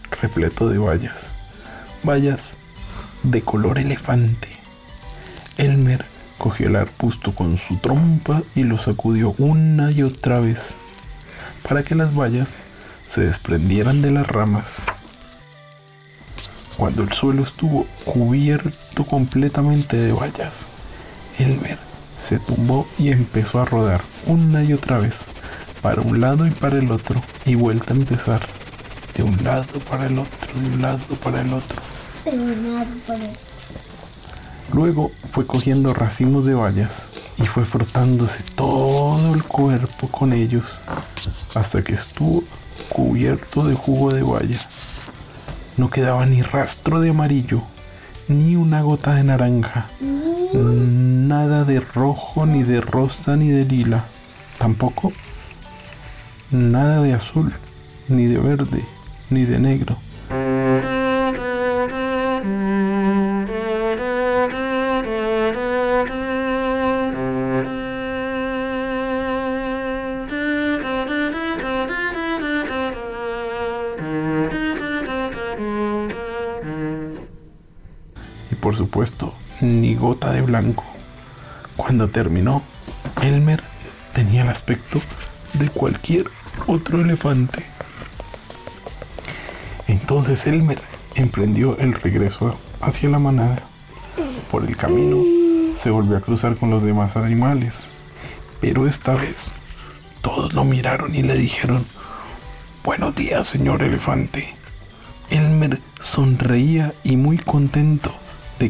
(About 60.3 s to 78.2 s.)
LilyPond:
\new Staff \with { instrumentName = "cello" } { \time 4/4 \tempo 4 = 114 c4 c'4 b4 c'4 | g2 a4 b4 | c'4 a4 b4 c'4~ | c'4 c4 c'2~ |
c'2. d'4 | c'8 d'8 e'8 c'8 f'8 e'8 d'8 c'8 | ais2 dis4 dis'8 d'8 | c'8 ais8 gis4 ais4 dis4 | }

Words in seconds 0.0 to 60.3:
repleto de bayas. Bayas de color elefante. Elmer cogió el arbusto con su trompa y lo sacudió una y otra vez para que las bayas se desprendieran de las ramas. Cuando el suelo estuvo cubierto completamente de bayas, Elmer se tumbó y empezó a rodar una y otra vez, para un lado y para el otro, y vuelta a empezar, de un lado para el otro, de un lado para el otro. Luego fue cogiendo racimos de bayas y fue frotándose todo el cuerpo con ellos hasta que estuvo cubierto de jugo de baya. No quedaba ni rastro de amarillo, ni una gota de naranja, nada de rojo, ni de rosa, ni de lila, tampoco nada de azul, ni de verde, ni de negro,